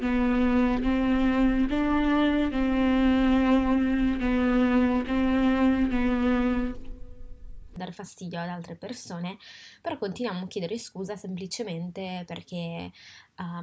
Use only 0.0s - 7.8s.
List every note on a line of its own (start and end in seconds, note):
0.00 0.82 B3
0.82 1.67 C4
1.69 2.51 D4
2.51 4.19 C4
4.19 5.04 B3
5.07 5.90 C4
5.90 6.74 B3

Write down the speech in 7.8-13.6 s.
dare fastidio ad altre persone, però continuiamo a chiedere scusa semplicemente perché uh,